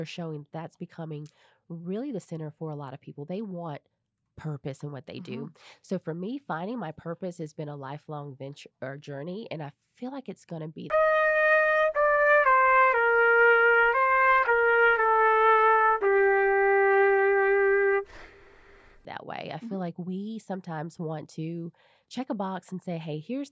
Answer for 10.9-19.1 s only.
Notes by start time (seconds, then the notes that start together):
10.90 D#5
11.95 D5
12.44 C5
12.93 A#4
13.93 C5
14.47 A#4
14.98 A4
16.02 G4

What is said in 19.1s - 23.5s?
that way. I Mhm. feel like we sometimes want to check a box and say, hey, here's